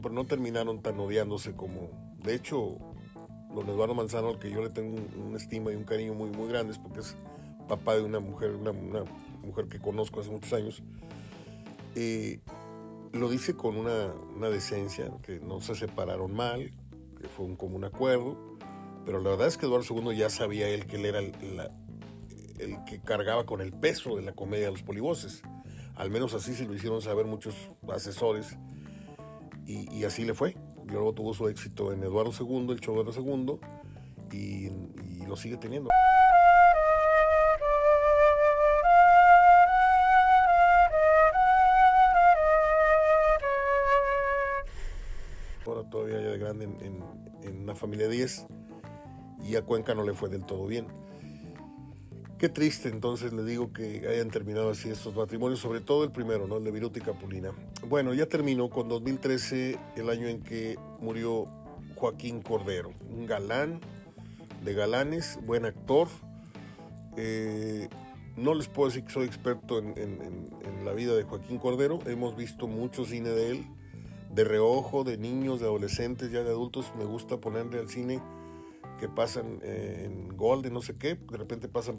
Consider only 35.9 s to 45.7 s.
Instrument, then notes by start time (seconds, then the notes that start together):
flute
35.90 F#5
36.32 F5
36.73 D#5
37.60 D5
38.82 F5
39.66 F#5
40.46 F5
40.90 D#5
41.32 F#5
42.14 F5
42.35 D#5
43.41 C#5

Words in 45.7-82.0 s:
ahora todavía ya de grande en, en una familia de 10 y a Cuenca no le fue del todo bien. Qué triste entonces le digo que hayan terminado así estos matrimonios, sobre todo el primero, ¿no? El de Viruta y Capulina. Bueno, ya terminó con 2013, el año en que murió Joaquín Cordero, un galán de galanes, buen actor. Eh, no les puedo decir que soy experto en, en, la vida de Joaquín Cordero, hemos visto mucho cine de él, de reojo, de niños, de adolescentes, ya de adultos, me gusta ponerle al cine que pasan en Gold, no sé qué, de repente pasan